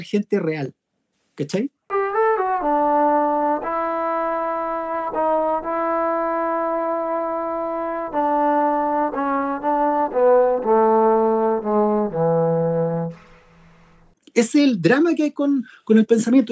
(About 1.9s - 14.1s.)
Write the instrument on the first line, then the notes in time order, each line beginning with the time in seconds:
trombone
1.90 G4
2.14 A4
2.37 F#4
2.61 D4
3.62 E4
5.14 D#4
5.62 E4
8.12 D4
9.14 C#4
9.61 D4
10.12 B3
10.63 A3
11.62 G#3
12.10 E3